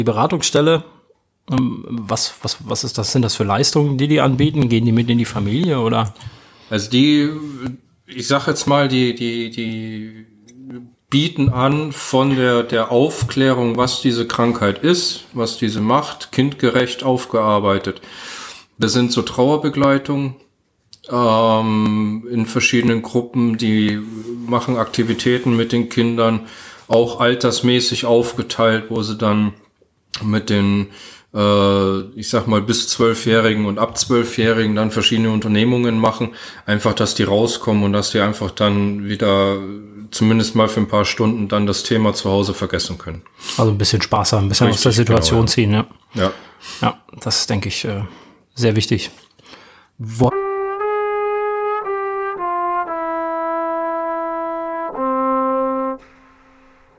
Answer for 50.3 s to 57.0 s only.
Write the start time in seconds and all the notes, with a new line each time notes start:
50.30 G4
50.79 G#4
51.84 G4
52.36 F4
52.86 E4
54.95 C4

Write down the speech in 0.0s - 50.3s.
Beratungsstelle, ähm, was, was, was ist das, sind das für Leistungen, die die anbieten? Gehen die mit in die Familie oder? Also die, ich sag jetzt mal, die, die, die bieten an von der, der Aufklärung, was diese Krankheit ist, was diese macht, kindgerecht aufgearbeitet. Das sind so Trauerbegleitungen ähm, in verschiedenen Gruppen, die machen Aktivitäten mit den Kindern, auch altersmäßig aufgeteilt, wo sie dann mit den äh, ich sag mal, bis Zwölfjährigen und ab Zwölfjährigen dann verschiedene Unternehmungen machen. Einfach, dass die rauskommen und dass die einfach dann wieder zumindest mal für ein paar Stunden dann das Thema zu Hause vergessen können. Also ein bisschen Spaß haben, ein bisschen aus der Richtig, Situation genau, ja. ziehen, ja. Ja. Ja, das ist, denke ich, äh, sehr wichtig. Wo